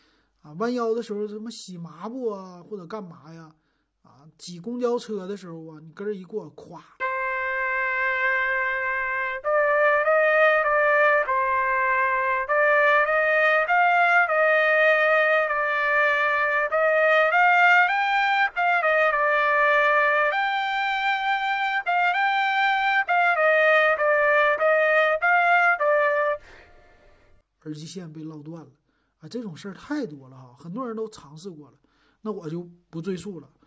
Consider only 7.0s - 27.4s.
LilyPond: \new Staff \with { instrumentName = "trumpet" } { \time 4/4 \tempo 4 = 99 c''1 | d''4 dis''4 d''4 c''4~ | c''4 d''4 dis''4 f''4 | dis''2 d''2 |
dis''4 f''4 g''4 f''8 dis''8 | d''2 g''2~ | g''8 f''8 g''4. f''8 dis''4 | d''4 dis''4 f''4 d''4 | }